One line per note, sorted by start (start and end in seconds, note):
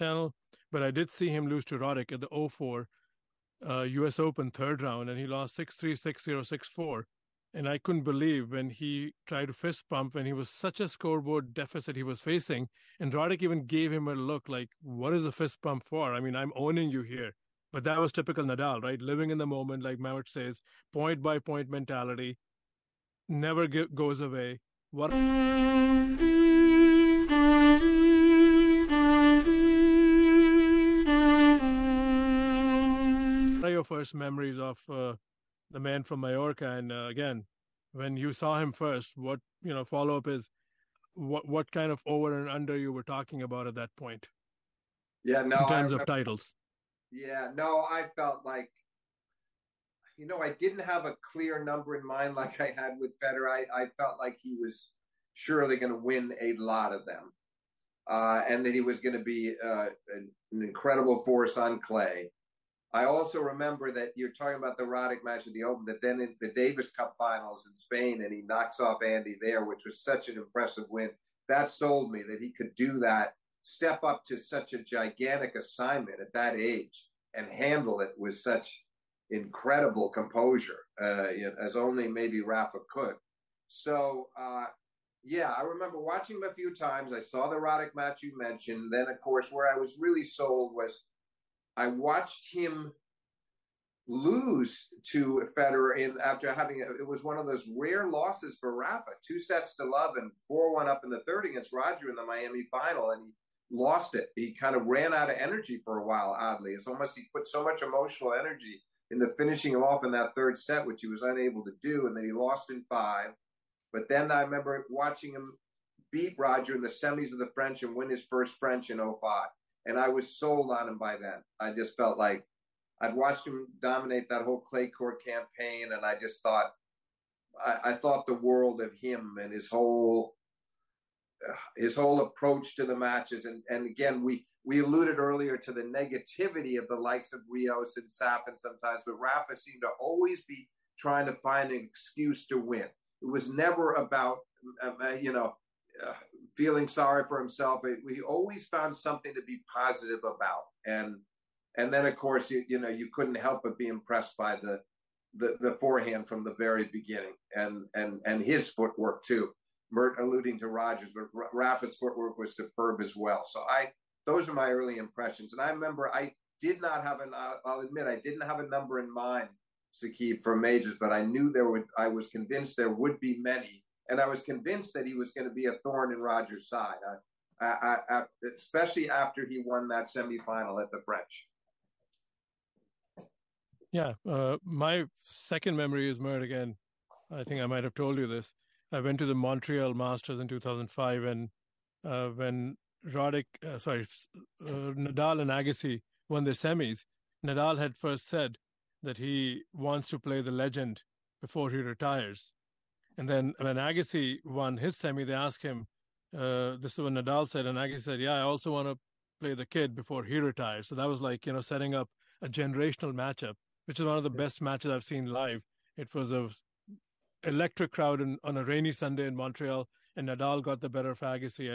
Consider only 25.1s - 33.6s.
25.10 26.16 C4
26.20 27.28 E4
27.29 27.80 D4
27.80 28.88 E4
28.89 29.43 D4
29.45 31.06 E4
31.06 31.58 D4
31.58 33.61 C4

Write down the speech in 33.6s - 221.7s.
are your first memories of uh, the man from Mallorca? And uh, again, when you saw him first, what, you know, follow up is what, what kind of over and under you were talking about at that point? Yeah, no. In terms of titles. Yeah, no, I felt like, you know, I didn't have a clear number in mind like I had with Federer. I, I felt like he was surely going to win a lot of them. Uh, and that he was going to be uh, an, an, incredible force on clay. I also remember that you're talking about the Roddick match at the Open, that then in the Davis Cup finals in Spain, and he knocks off Andy there, which was such an impressive win. That sold me that he could do that step up to such a gigantic assignment at that age and handle it with such incredible composure, uh, as only maybe Rafa could. So, uh, yeah, I remember watching him a few times. I saw the Roddick match you mentioned. Then, of course, where I was really sold was I watched him lose to Federer in after having a, it was one of those rare losses for Rafa, two sets to love and four one up in the third against Roger in the Miami final, and he lost it. He kind of ran out of energy for a while, oddly. It's almost he put so much emotional energy into finishing him off in that third set, which he was unable to do, and then he lost in five. But then I remember watching him beat Roger in the semis of the French and win his first French in 05. And I was sold on him by then. I just felt like I'd watched him dominate that whole clay court campaign, and I just thought I, I thought the world of him and his whole his whole approach to the matches. And, and again, we, we alluded earlier to the negativity of the likes of Rios and Safin sometimes, but Rafa seemed to always be trying to find an excuse to win. it was never about uh, uh you know uh, feeling sorry for himself. We always found something to be positive about, and and then of course you you know you couldn't help but be impressed by the the, the forehand from the very beginning, and and and his footwork too. Mert alluding to Rogers, but Rafa's footwork was superb as well. So I those are my early impressions, and I remember I did not have an I'll admit I didn't have a number in mind, Sakib for majors, but I knew there would I was convinced there would be many, and I was convinced that he was going to be a thorn in Rogers' side. I, I, I, especially after he won that semifinal at the French. Yeah, uh, my second memory is Mert again. I think I might have told you this. I went to the Montreal Masters in 2005, and uh, when Roddick, uh, sorry, uh, Nadal and Agassi won their semis, Nadal had first said that he wants to play the legend before he retires. And then when Agassi won his semi, they asked him, uh, this is what Nadal said, and Agassi said, yeah, I also want to play the kid before he retires. So that was like, you know, setting up a generational matchup which is one of the best matches I've seen live. It was a electric crowd in, on a rainy Sunday in Montreal, and Nadal got the better of Agassi,